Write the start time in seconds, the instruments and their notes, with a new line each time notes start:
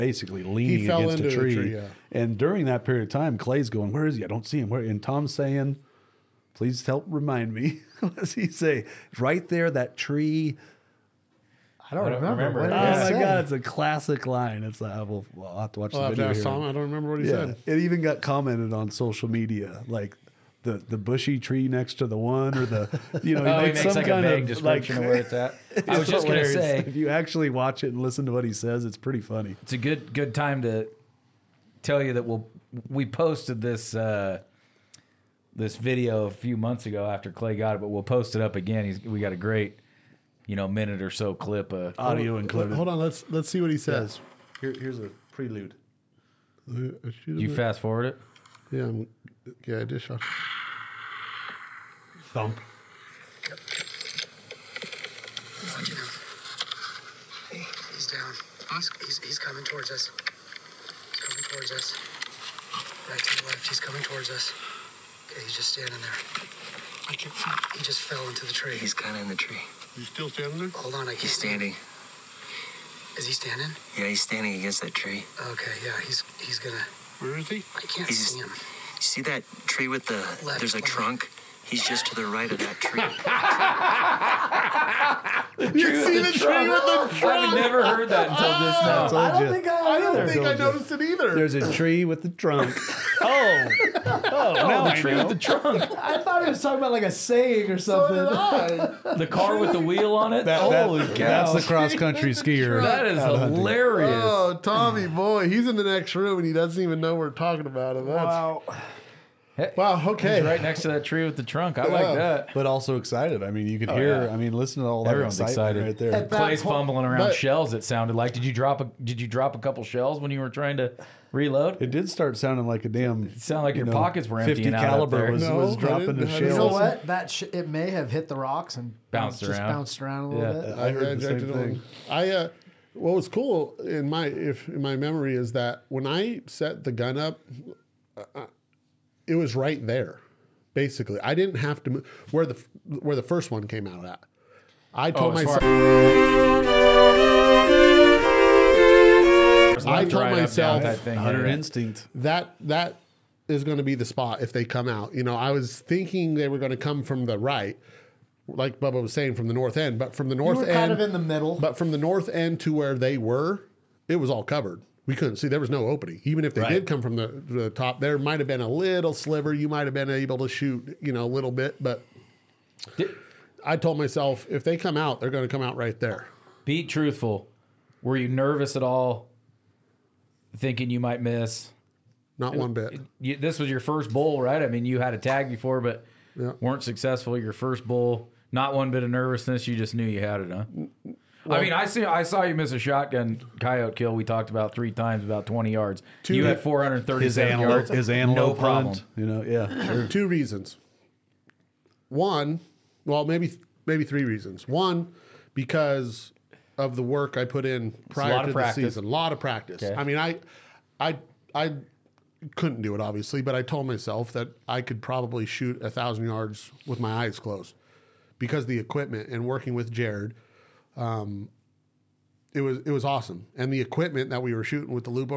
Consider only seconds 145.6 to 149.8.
145.60 cello C3, viola D#4, violin G4 C5
146.13 cello C4
146.64 cello B3, viola G4, violin D5
147.16 cello C4, violin D#5
147.44 violin C5
147.66 cello D4, viola F4, violin D5
147.96 violin A#4
148.21 cello E4, viola G4, violin C5
148.73 viola F4, cello F4, violin A4
149.22 cello A#3, violin A#4 C#5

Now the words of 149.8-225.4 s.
as I told right, myself type thing. Hunter yeah. instinct. that that is going to be the spot if they come out. You know, I was thinking they were going to come from the right, like Bubba was saying, from the north end, but from the You north were end, kind of in the middle. but from the north end to where they were, it was all covered. We couldn't see. There was no opening. Even if they Right. did come from the, the top, there might have been a little sliver. You might have been able to shoot, you know, a little bit. But Did- I told myself, if they come out, they're going to come out right there. Be truthful. Were you nervous at all? Thinking you might miss. Not one bit. You, this was your first bull, right? I mean, you had a tag before, but Yeah. weren't successful. Your first bull. Not one bit of nervousness. You just knew you had it, huh? I mean, I see. I saw you miss a shotgun coyote kill. We talked about three times, about twenty yards. Two- you had His four hundred His thirty-seven antelope, yards. his antelope no problem. hunt, You know, yeah, sure. Two reasons. One, well, maybe maybe three reasons. One, because of the work I put in prior to the season. A lot of practice. Okay. I mean, I, I, I couldn't do it obviously, but I told myself that I could probably shoot a thousand yards with my eyes closed because the equipment and working with Jared. Um, it was it was awesome, and the equipment that we were shooting with the Lupo